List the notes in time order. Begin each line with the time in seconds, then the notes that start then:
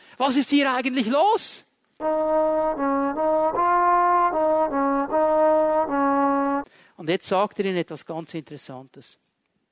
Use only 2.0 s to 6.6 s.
2.00 D#4
2.76 C#4
3.15 D#4
3.55 F4
4.32 D#4
4.70 C#4
5.11 D#4
5.87 C#4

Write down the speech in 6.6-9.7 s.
Und jetzt sagt er ihnen etwas ganz Interessantes.